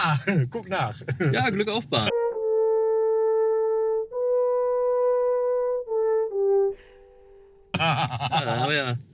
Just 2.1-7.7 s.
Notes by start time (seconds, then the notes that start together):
2.10 A#4
2.32 A4
4.11 B4
5.87 A4
6.30 G4